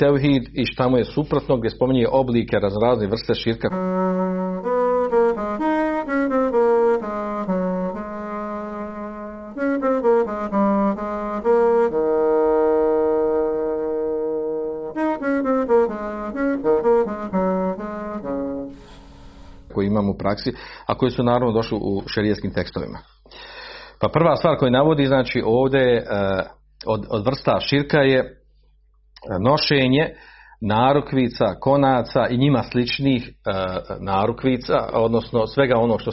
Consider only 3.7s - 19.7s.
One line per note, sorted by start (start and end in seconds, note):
3.70 4.62 F#3
4.62 5.09 B3
5.10 5.33 A#3
5.35 5.58 G#3
5.58 6.05 D#4
6.06 6.29 C#4
6.29 6.51 C4
6.51 6.98 A#3
7.00 7.46 G#3
7.46 7.93 F#3
7.93 9.55 G#3
9.55 9.78 C#4
9.81 10.02 C4
10.02 10.25 A#3
10.25 10.49 G#3
10.51 10.95 G3
10.95 11.42 G#3
11.43 11.89 A#3
11.89 14.94 D#3
14.95 15.18 D#4
15.20 15.43 C#4
15.43 15.66 C4
15.67 15.87 A#3
15.87 16.33 G#3
16.33 16.56 C#4
16.63 16.81 D#3
16.81 17.05 A#3
17.05 17.28 G#3
17.32 17.76 F#3
17.76 18.21 G#3
18.21 18.68 C#3